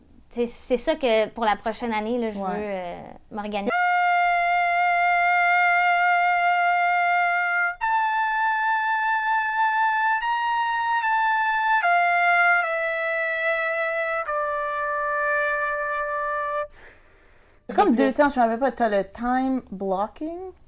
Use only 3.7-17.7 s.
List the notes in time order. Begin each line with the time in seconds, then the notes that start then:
3.70 F5
7.80 A5
10.21 A#5
11.02 A5
11.82 F5
12.62 E5
14.26 D5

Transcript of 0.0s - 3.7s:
Tu sais, C'est ça que pour la prochaine année, là, je Ouais. veux euh, Il m'organiser.